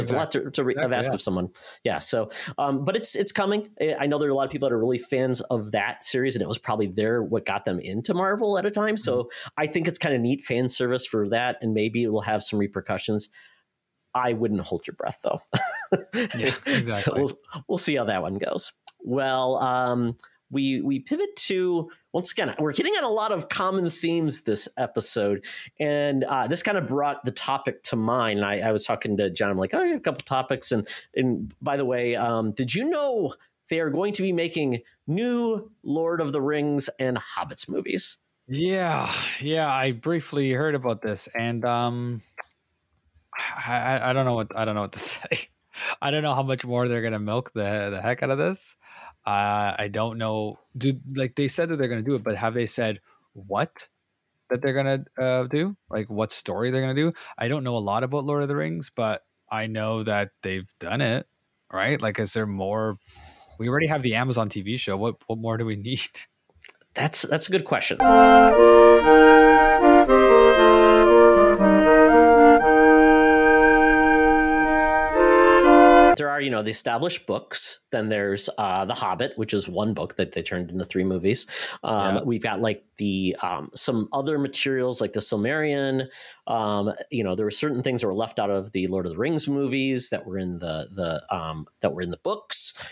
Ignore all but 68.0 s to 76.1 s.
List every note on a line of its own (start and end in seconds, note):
68.00 68.54 A3
68.00 68.51 C4
68.00 68.51 C5
68.00 68.50 F5
68.50 69.04 A#3
68.50 69.00 F4
68.50 70.03 A#4
68.50 69.00 D5
69.00 69.54 D#3
69.00 69.76 D#4
69.00 69.80 G5
69.54 69.80 D#4
69.78 70.06 D4
69.78 70.03 F4
69.78 70.05 F5
70.06 70.28 C4
70.06 70.55 G4
70.06 71.06 C5
70.06 71.04 D#5
70.28 70.53 A#3
70.55 71.07 A3
70.55 71.57 F4
71.04 71.33 A#3
71.04 75.12 A#4
71.04 71.55 D5
71.35 71.57 G#3
71.57 71.83 G3
71.57 72.32 D#4
71.57 72.08 D#5
71.84 72.09 D#3
72.08 72.59 A#3
72.08 72.58 F5
72.32 72.58 D4
72.58 74.63 D#3
72.58 75.14 D#4
72.58 75.13 G5
74.63 75.62 D#4
75.12 76.14 F4
75.12 75.63 A4
75.12 75.65 C5
75.62 76.13 D4
75.62 76.13 B4
75.62 76.14 F5